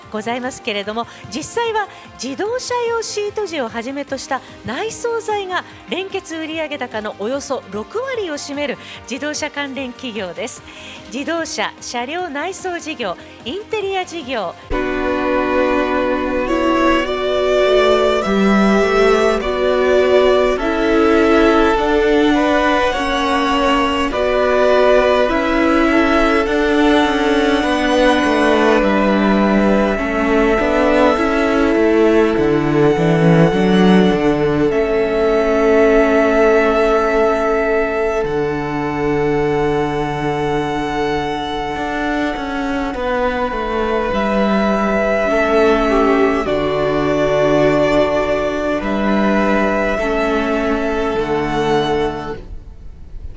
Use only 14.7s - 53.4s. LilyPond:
<<
  \new Staff \with { instrumentName = "violin" } { \time 4/4 \tempo 4 = 51 b'4. cis''8 d''4 e''4 | d''4 e''4 fis''2 | d''4 e''4 fis''2 | e''2. fis''4~ |
fis''4 e''2. | fis''1~ | fis''4 e''2 d''4~ | d''4 e''2 fis''4 | }
  \new Staff \with { instrumentName = "violin" } { \time 4/4 fis'2 b'2~ | b'4 a'4. b'8 cis''4 | b'4. a'4. b'4~ | b'4 a'2.~ |
a'1~ | a'1 | b'2 a'8 g'8 fis'4~ | fis'4 b'4 a'2 | }
  \new Staff \with { instrumentName = "viola" } { \time 4/4 d'4. e'8 fis'4 g'4 | fis'4 e'4 d'4 cis'4 | fis'4 e'4 d'2~ | d'4 cis'8 d'8 e'4. d'16 cis'16 |
d'4 cis'2. | d'1~ | d'2 cis'4 d'4~ | d'2 cis'4 a4 | }
  \new Staff \with { instrumentName = "cello" } { \time 4/4 b2~ b8 a8 g8 a8 | b4 cis'4 d'4 ais4 | b4 cis'4 d'8 cis'8 b8 a8 | g4 a8 b8 cis'8 a8 d8 e8 |
fis8 d8 a2. | d2. d'8 cis'8 | b8 a8 g4 a4 d4~ | d4 g4 a4 d4 | }
>>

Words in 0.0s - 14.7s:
ございますけれども実際は 自動車用シート地をはじめとした内装材が連結売上高のおよそ6割を占める 自動車関連企業です。自動車車両内装事業インテリア事業